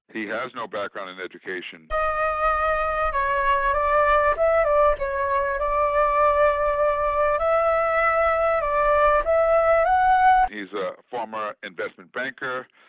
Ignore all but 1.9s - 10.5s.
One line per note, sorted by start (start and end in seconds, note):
1.90 3.12 D#5
3.12 3.73 C#5
3.73 4.34 D5
4.37 4.64 E5
4.64 4.94 D5
4.98 5.59 C#5
5.59 7.39 D5
7.39 8.61 E5
8.61 9.22 D5
9.24 9.85 E5
9.85 10.46 F#5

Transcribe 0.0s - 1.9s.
He has no background in education.